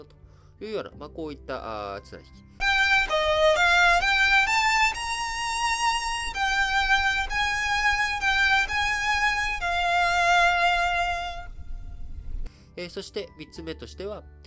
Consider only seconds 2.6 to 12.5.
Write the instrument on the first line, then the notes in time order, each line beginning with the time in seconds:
violin
2.60 G5
3.09 D#5
3.56 F5
4.00 G5
4.46 A5
4.94 A#5
6.34 G5
7.30 G#5
8.20 G5
8.68 G#5
9.60 F5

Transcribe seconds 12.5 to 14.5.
え、そして3つ目としては、